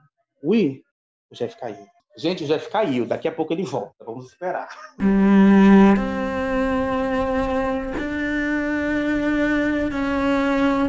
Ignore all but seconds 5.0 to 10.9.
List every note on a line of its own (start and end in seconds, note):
5.00 5.96 G3
5.96 7.93 C4
7.97 9.91 D4
9.91 10.89 C#4